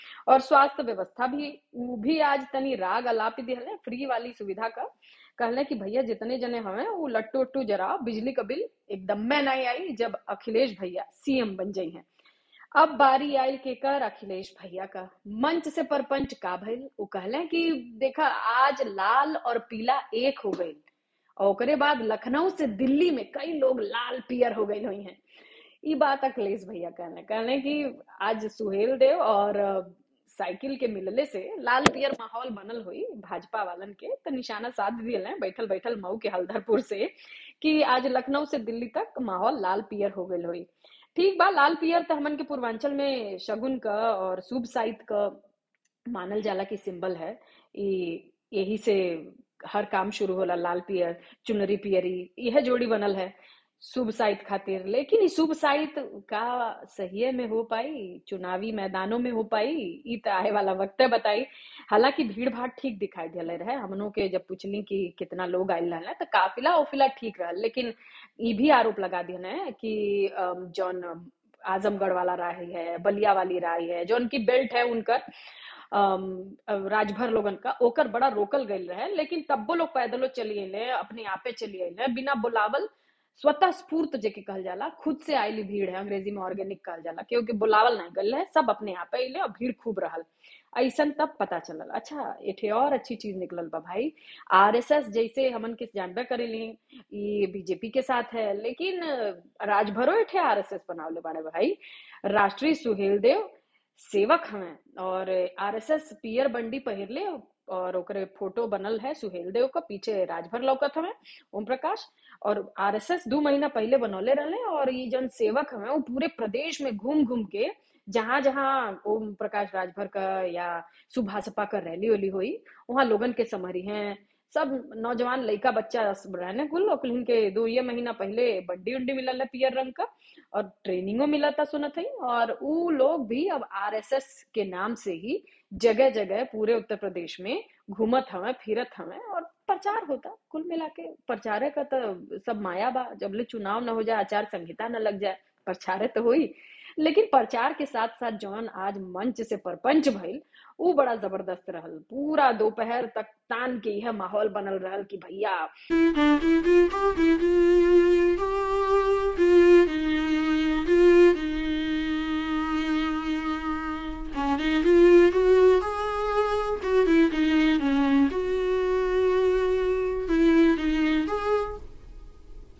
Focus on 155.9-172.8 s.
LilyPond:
\new Staff \with { instrumentName = "viola" } { \time 4/4 \tempo 4 = 121 e'8 d'8 e'8 f'8 g'8 e'8 f'4~ | f'4 g'2 f'4 | dis'2 f'4 dis'4~ | dis'1~ |
dis'4 cis'8 dis'8 f'4 fis'4 | gis'2 fis'8 e'8 dis'4 | cis'4 fis'2.~ | fis'4 e'4 dis'4 gis'4 | }